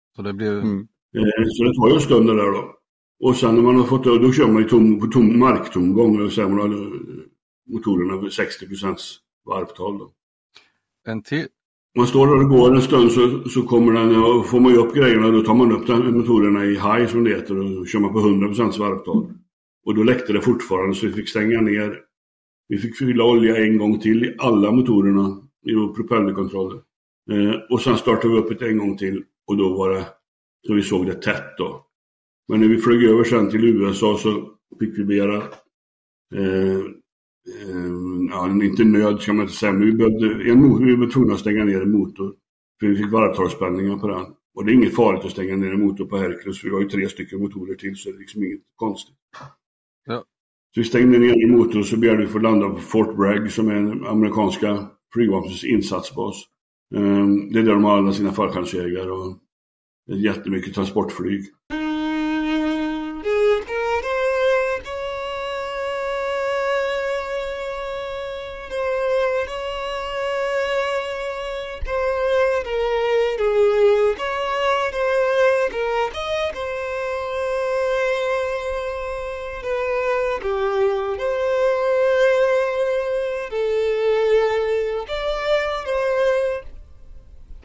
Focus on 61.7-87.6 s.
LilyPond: \new Staff \with { instrumentName = "violin" } { \time 4/4 \tempo 4 = 77 dis'2 gis'8 ais'8 c''4 | cis''1~ | cis''4 c''4 cis''2~ | cis''4 c''4 ais'4 gis'4 |
cis''4 c''4 ais'8 dis''8 c''4~ | c''2. b'4 | g'4 c''2. | a'2 d''4 c''4 | }